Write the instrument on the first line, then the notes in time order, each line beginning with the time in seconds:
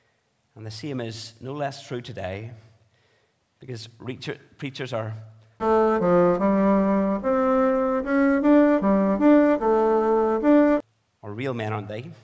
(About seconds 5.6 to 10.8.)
bassoon
5.60 A3
6.00 F3
6.38 G3
7.23 C4
8.04 C#4
8.42 D4
8.81 G3
9.19 D4
9.59 A3
10.41 D4